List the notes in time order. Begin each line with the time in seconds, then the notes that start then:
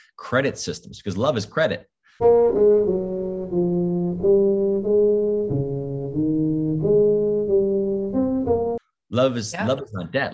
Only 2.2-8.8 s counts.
2.20 A#3
2.54 G#3
2.86 F#3
3.51 F3
4.22 G3
4.83 G#3
5.49 C#3
6.13 D#3
6.82 G#3
7.47 G3
8.13 C4
8.46 A#3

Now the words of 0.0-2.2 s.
credit systems because love is credit.